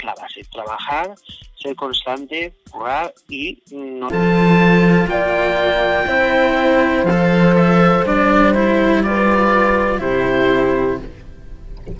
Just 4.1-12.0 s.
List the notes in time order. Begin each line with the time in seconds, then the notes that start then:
4.10 F3 F4 A4 A5
5.07 A#3 D5 G5
6.07 C4 E4 C5
7.03 F3 F5
7.10 A4
7.55 E5
8.05 G3 D4 D5
8.54 E4 C5
9.03 F4 B4 D5
9.98 C3 E4 G4 C5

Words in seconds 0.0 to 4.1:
es la base, trabajar, ser constante, currar y no